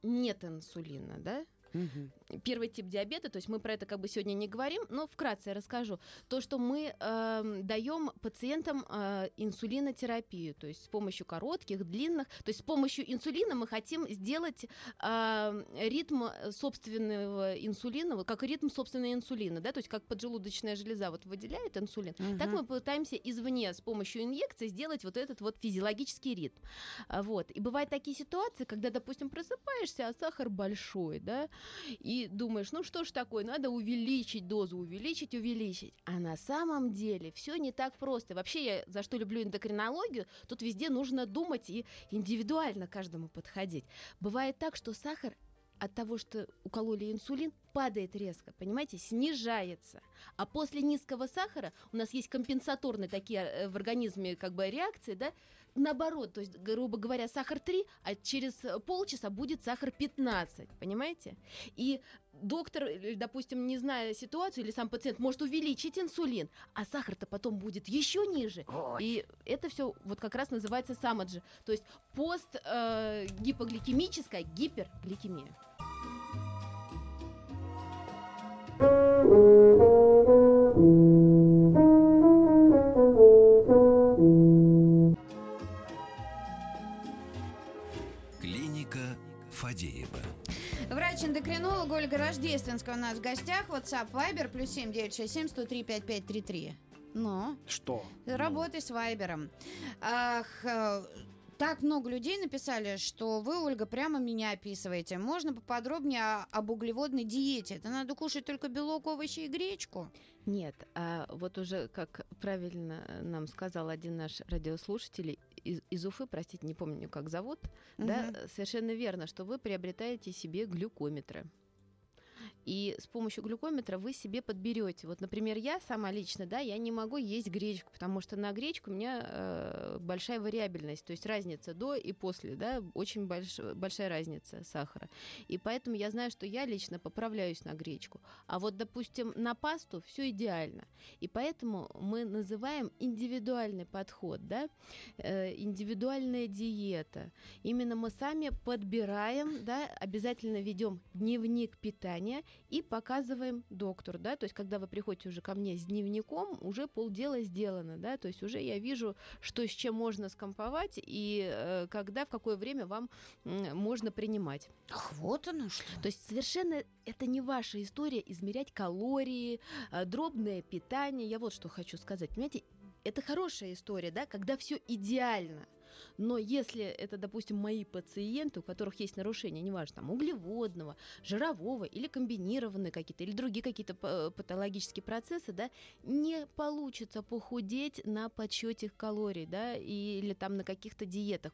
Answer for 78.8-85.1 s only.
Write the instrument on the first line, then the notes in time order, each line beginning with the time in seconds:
tuba
78.80 C#4
79.29 G#3
79.78 A#3
80.25 B3
80.76 E3
81.74 D#4
82.21 E4
82.46 D#4
82.71 C#4
82.95 B3
83.15 A3
83.68 B3
84.16 E3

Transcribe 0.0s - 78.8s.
нет инсулина, да? Первый тип диабета, то есть мы про это как бы сегодня не говорим, но вкратце я расскажу. То, что мы эм, даем пациентам э, инсулинотерапию, то есть с помощью коротких, длинных, то есть с помощью инсулина мы хотим сделать э, ритм собственного инсулина, как ритм собственного инсулина, да, то есть как поджелудочная железа вот выделяет инсулин, так мы пытаемся извне с помощью инъекций сделать вот этот вот физиологический ритм. А, Вот. И бывают такие ситуации, когда, допустим, просыпаешься, а сахар большой, да, и думаешь, ну что ж такое, надо увеличить дозу, увеличить, увеличить. А на самом деле все не так просто. Вообще я за что люблю эндокринологию, тут везде нужно думать и индивидуально каждому подходить. Бывает так, что сахар от того, что укололи инсулин, падает резко, понимаете, снижается. А после низкого сахара у нас есть компенсаторные такие э, в организме как бы реакции, да, наоборот, то есть, грубо говоря, сахар 3, а через э, полчаса будет сахар 15, понимаете? И доктор, или, допустим, не зная ситуацию, или сам пациент может увеличить инсулин, а сахар-то потом будет еще ниже. И это все вот как раз называется самаджи, то есть пост э, гипогликемическая гипергликемия.